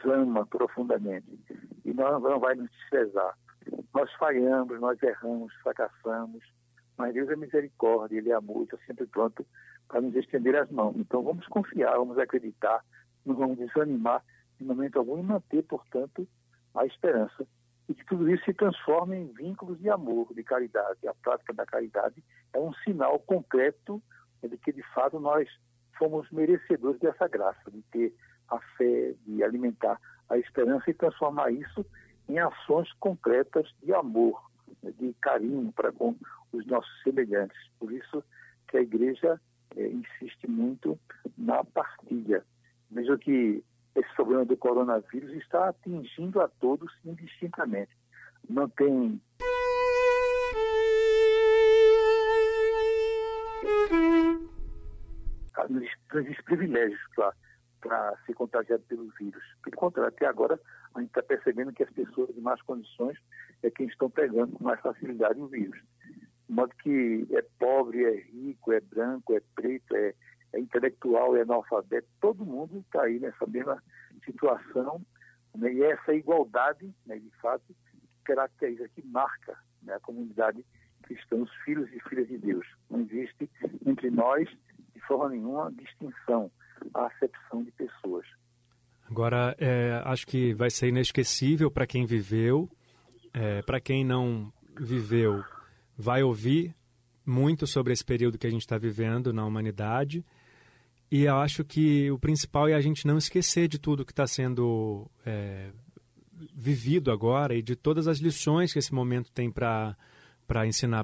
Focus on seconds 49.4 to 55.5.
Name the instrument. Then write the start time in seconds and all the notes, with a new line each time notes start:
violin
49.40 B4
50.52 A4
53.64 G#4
53.91 E4